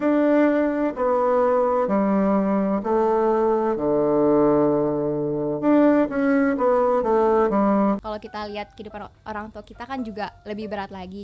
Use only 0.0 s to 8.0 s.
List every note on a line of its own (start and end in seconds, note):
0.00 0.93 D4
0.96 1.87 B3
1.87 2.81 G3
2.83 3.76 A3
3.76 5.60 D3
5.60 6.07 D4
6.09 6.56 C#4
6.57 7.03 B3
7.03 7.49 A3
7.49 7.96 G3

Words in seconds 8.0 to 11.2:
Kalau kita lihat kehidupan orang tua kita kan juga lebih berat lagi.